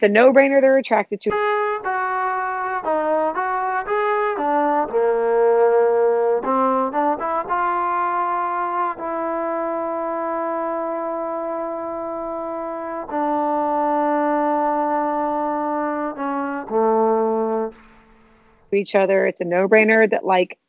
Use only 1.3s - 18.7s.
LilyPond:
\new Staff \with { instrumentName = "trombone" } { \time 4/4 \tempo 4 = 117 gis'4 fis'2 dis'4 | fis'4 gis'4 d'4 ais4~ | ais2 c'4 d'8 e'8 | f'2. e'4~ |
e'1~ | e'2. d'4~ | d'1~ | d'4 cis'4 a2 | }